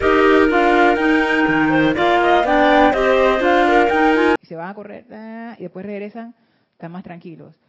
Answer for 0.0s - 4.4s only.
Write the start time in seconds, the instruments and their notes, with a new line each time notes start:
0.00 cello D#4, clarinet G4 A#4, flute D#5
0.48 cello D4, clarinet F4, flute F5
0.95 cello D#4, clarinet D#4, flute G5
1.47 cello D#3
1.70 clarinet C5
1.94 cello A#3, clarinet F4 D5, flute F5
2.22 clarinet D#5
2.43 cello B3, clarinet D4 D5, flute G5
2.92 cello C4, clarinet G4 C5, flute D#5
3.39 cello D4, clarinet F4, flute F5
3.67 clarinet A#4
3.89 cello D#4, clarinet D#4, flute G5
4.14 clarinet F4, flute G#5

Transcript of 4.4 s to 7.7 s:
Y se van a correr ah, y después regresan, están más tranquilos.